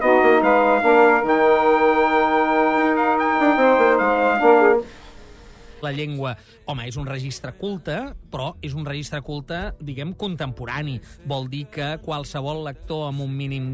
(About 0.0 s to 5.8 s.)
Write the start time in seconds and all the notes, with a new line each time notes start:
0.00 B3 D#4 F#4 D#5
0.22 A#3
0.41 G#3 B4 F5
0.80 A#3 D4 A#4
1.22 D#3 D#4 G5
2.76 D#4
2.96 F5
3.18 G5
3.39 D4
3.56 C4 C5
3.78 A#3
3.97 G#3 F5
4.36 A#3 D4
4.43 A#4
4.59 G#4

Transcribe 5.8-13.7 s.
la llengua. Home, és un registre culte, però és un registre culte, diguem, contemporani. Vol dir que qualsevol lector amb un mínim